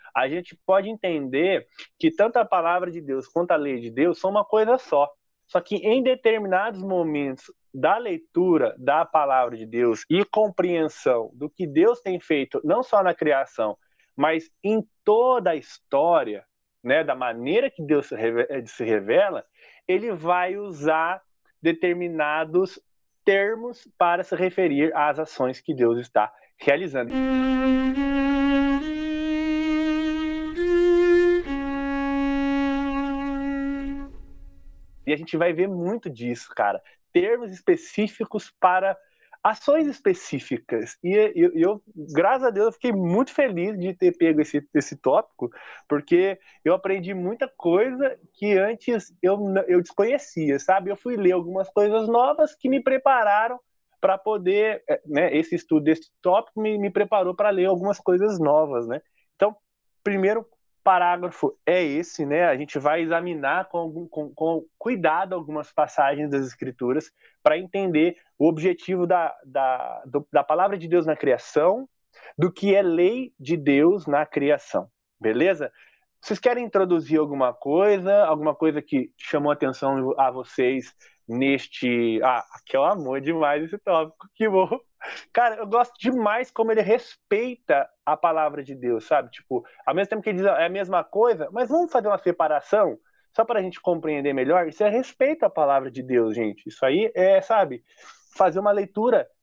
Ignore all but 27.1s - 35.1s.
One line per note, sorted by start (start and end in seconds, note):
27.10 27.95 C4
27.95 28.81 C#4
28.81 30.55 D#4
30.55 31.42 F4
31.46 34.06 C#4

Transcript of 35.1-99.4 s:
E a gente vai ver muito disso, cara. Termos específicos para ações específicas. E eu, eu, graças a Deus, eu fiquei muito feliz de ter pego esse, esse tópico, porque eu aprendi muita coisa que antes eu, eu desconhecia, sabe? Eu fui ler algumas coisas novas que me prepararam para poder, é, né, esse estudo desse tópico me, me preparou para ler algumas coisas novas, né? Então, primeiro parágrafo é esse, né? A gente vai examinar com, com, com cuidado algumas passagens das Escrituras para entender o objetivo da, da, do, da palavra de Deus na criação, do que é lei de Deus na criação, beleza? Vocês querem introduzir alguma coisa, alguma coisa que chamou atenção a vocês neste. Ah, que é o amor demais esse tópico, que bom. Cara, eu gosto demais como ele respeita a palavra de Deus, sabe? Tipo, ao mesmo tempo que ele diz é a mesma coisa, mas vamos fazer uma separação só para a gente compreender melhor. Isso é respeito à palavra de Deus, gente. Isso aí é, sabe, fazer uma leitura